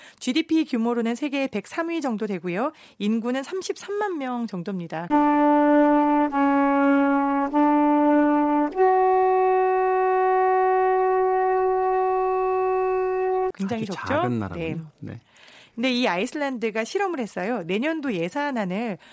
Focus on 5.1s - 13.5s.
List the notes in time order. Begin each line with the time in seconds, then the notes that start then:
5.10 D4
6.29 C#4
7.49 D4
8.72 F#4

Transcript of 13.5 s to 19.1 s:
굉장히 적죠. 작은 나라군요. 네. 네. 근데 이 아이슬란드가 실험을 했어요. 내년도 예산안을